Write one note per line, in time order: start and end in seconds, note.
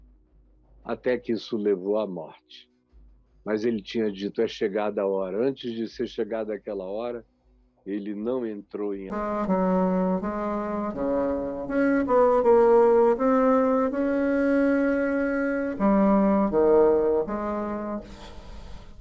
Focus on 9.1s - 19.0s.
9.10 9.46 G#3
9.46 10.20 F#3
10.21 10.93 G#3
10.93 11.67 C#3
11.67 12.04 C#4
12.07 12.42 B3
12.42 13.16 A#3
13.17 13.91 C4
13.91 15.76 C#4
15.79 16.50 G3
16.50 17.24 D#3
17.26 18.00 G#3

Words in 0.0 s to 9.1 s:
Até que isso levou à morte. Mas ele tinha dito: é chegada a hora. Antes de ser chegada aquela hora, ele não entrou em